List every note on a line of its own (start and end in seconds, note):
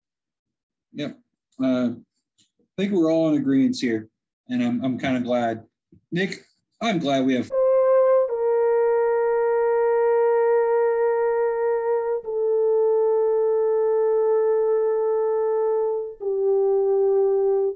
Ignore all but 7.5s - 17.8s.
7.50 8.29 C5
8.29 12.23 A#4
12.24 16.18 A4
16.20 17.76 G4